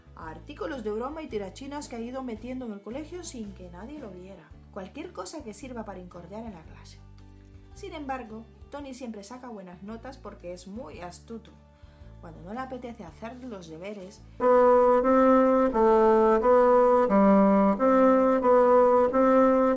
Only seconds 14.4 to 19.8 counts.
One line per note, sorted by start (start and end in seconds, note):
14.40 15.02 B3
15.02 15.69 C4
15.73 16.40 A3
16.40 17.08 B3
17.08 17.76 G3
17.78 18.41 C4
18.41 19.08 B3
19.12 19.76 C4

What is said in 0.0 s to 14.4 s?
artículos de broma y tirachinas que ha ido metiendo en el colegio sin que nadie lo viera. Cualquier cosa que sirva para incordiar en la clase. Sin embargo, Tony siempre saca buenas notas porque es muy astuto. Cuando no le apetece hacer los deberes,